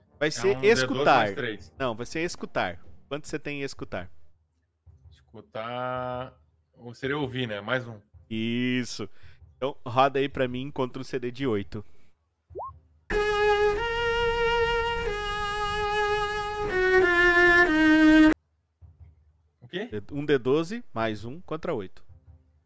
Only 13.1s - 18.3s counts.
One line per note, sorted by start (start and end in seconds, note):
13.12 13.77 G#4
13.77 15.06 A#4
15.06 16.69 G#4
16.70 17.01 F#4
17.01 17.66 F4
17.66 18.31 D#4